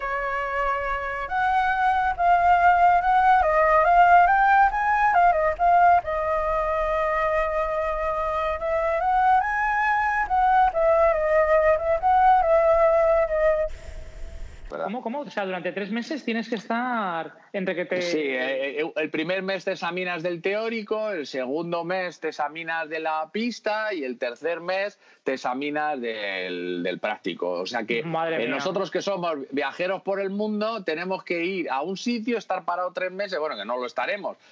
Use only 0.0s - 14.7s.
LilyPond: \new Staff \with { instrumentName = "flute" } { \time 4/4 \tempo 4 = 140 cis''2. fis''4~ | fis''4 f''2 fis''4 | dis''4 f''4 g''4 gis''4 | f''8 dis''8 f''4 dis''2~ |
dis''1 | e''4 fis''4 gis''2 | fis''4 e''4 dis''4. e''8 | fis''4 e''2 dis''4 | }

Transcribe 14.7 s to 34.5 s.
verdad. ¿cómo, cómo? O sea, durante tres meses tienes que estar entre que te. Sí, eh, eh, el primer mes te examinas del teórico, el segundo mes te examinas de la pista y el tercer mes te examinas del, del práctico. O sea que eh, nosotros que somos viajeros por el mundo tenemos que ir a un sitio, estar parado tres meses, bueno, que no lo estaremos,